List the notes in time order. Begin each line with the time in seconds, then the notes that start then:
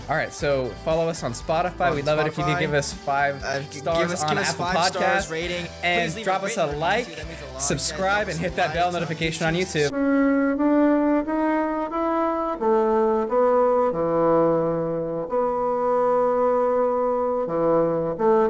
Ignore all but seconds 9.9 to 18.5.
9.90 C#4
10.56 D4
11.25 D#4
11.90 E4
12.59 A3
13.28 B3
13.92 E3
15.28 B3
17.47 E3
18.18 A3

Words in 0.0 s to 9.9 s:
All right, so follow us on Spotify. On We'd love it if you could give us five Uh, stars us- on Apple Podcasts, rating. and drop a us a like, YouTube. That means a subscribe, and hit that bell notification on YouTube.